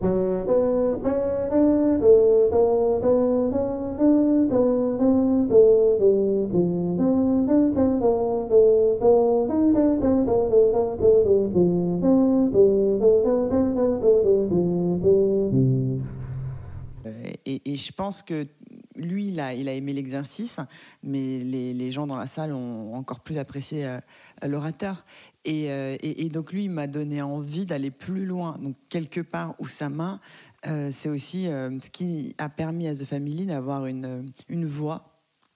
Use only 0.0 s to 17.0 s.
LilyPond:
\new Staff \with { instrumentName = "tuba" } { \time 4/4 \tempo 4 = 120 fis4 b4 cis'4 d'4 | a4 ais4 b4 cis'4 | d'4 b4 c'4 a4 | g4 f4 c'4 d'8 c'8 |
ais4 a4 ais4 dis'8 d'8 | c'8 ais8 a8 ais8 a8 g8 f4 | c'4 g4 a8 b8 c'8 b8 | a8 g8 f4 g4 c4 | }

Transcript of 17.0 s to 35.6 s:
et, je pense que lui, il a, il a aimé l'exercice, mais les, les, gens dans la salle ont encore plus apprécié l'orateur. Euh, et, et, donc lui, il m'a donné envie d'aller plus loin. Donc quelque part, Oussama, euh, c'est aussi euh, ce qui a permis à The Family d'avoir une, une voix